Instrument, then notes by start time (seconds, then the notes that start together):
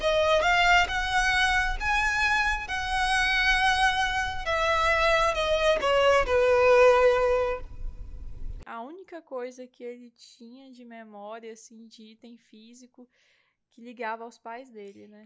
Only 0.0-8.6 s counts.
violin
0.00 D#5
0.42 F5
0.88 F#5
1.80 G#5
2.67 F#5
4.45 E5
5.34 D#5
5.80 C#5
6.25 B4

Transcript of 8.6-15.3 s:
a única coisa que ele tinha de memória, assim, de item físico que ligava aos pais dele, né?